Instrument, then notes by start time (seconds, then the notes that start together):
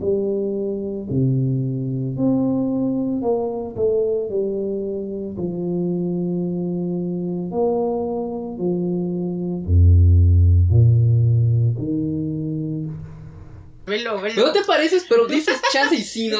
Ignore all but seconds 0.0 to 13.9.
tuba
0.00 G3
1.10 C3
2.17 C4
3.21 A#3
3.75 A3
4.29 G3
5.37 F3
7.51 A#3
8.58 F3
9.65 F2
10.69 A#2
11.78 D#3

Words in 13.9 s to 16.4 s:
Velo, velo. No te pareces, pero dices chance y sí, ¿no?